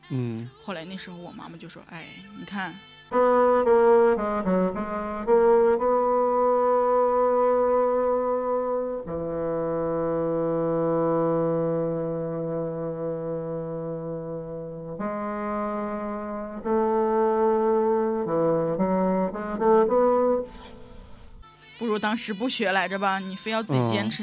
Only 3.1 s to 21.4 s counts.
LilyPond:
\new Staff \with { instrumentName = "bassoon" } { \time 4/4 \tempo 4 = 111 b4 ais4 gis8 fis8 gis4 | ais4 b2.~ | b2. e4~ | e1~ |
e1~ | e2 gis2~ | gis4 a2. | e4 fis4 gis8 a8 b4 | }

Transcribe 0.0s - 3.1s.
嗯后来那时候我妈妈就说，哎，你看。